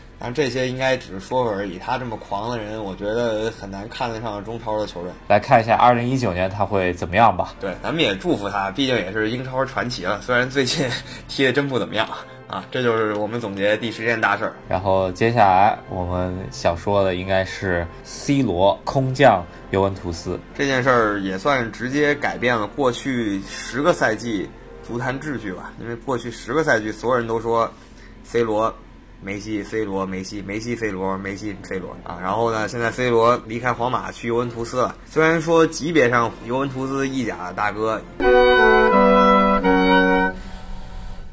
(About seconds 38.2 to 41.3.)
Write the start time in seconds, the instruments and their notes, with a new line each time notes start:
38.20 bassoon B3, saxophone F#4, flute B4, oboe F#5
38.56 bassoon A3
38.90 bassoon G3, saxophone B3, oboe E5
39.59 bassoon F#3, saxophone C#4, flute A#4, oboe F#5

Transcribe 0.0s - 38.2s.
但这些应该只是说说而已。他这么狂的人，我觉得很难看得上中超的球队。来看一下二零一九年他会怎么样吧？对，咱们也祝福他，毕竟也是英超传奇了。虽然最近踢的真不怎么样啊，这就是我们总结第十件大事儿。然后接下来我们想说的应该是 C 罗空降。尤文图斯这件事儿也算直接改变了过去十个赛季足坛秩序吧，因为过去十个赛季所有人都说，C 罗、梅西、C 罗、梅西、梅西、C 罗、梅西、C 罗啊，然后呢，现在 C 罗离开皇马去尤文图斯了。虽然说级别上尤文图斯意甲大哥，